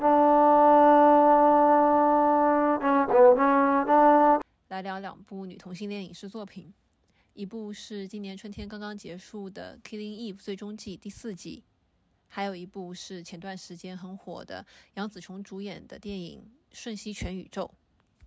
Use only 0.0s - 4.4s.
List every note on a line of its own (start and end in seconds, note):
0.00 2.81 D4
2.81 3.07 C#4
3.12 3.36 B3
3.36 3.86 C#4
3.86 4.40 D4